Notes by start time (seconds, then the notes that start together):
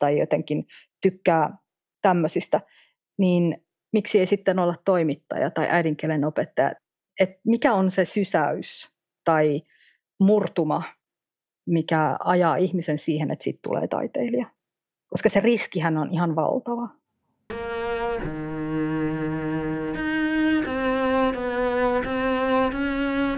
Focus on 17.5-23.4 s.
17.50 A#3
18.23 D#3
19.94 D#4
20.65 C4
21.34 B3
22.04 C4
22.72 C#4